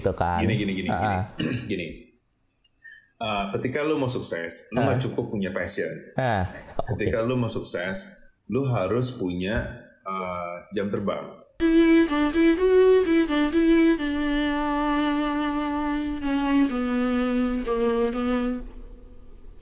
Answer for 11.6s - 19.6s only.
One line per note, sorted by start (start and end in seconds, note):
11.60 12.07 E4
12.08 12.32 D4
12.33 12.57 E4
12.57 13.04 F#4
13.06 13.28 E4
13.28 13.51 D4
13.52 13.98 E4
13.98 16.21 D4
16.21 16.69 C#4
16.69 17.64 B3
17.66 18.13 A#3
18.13 18.60 B3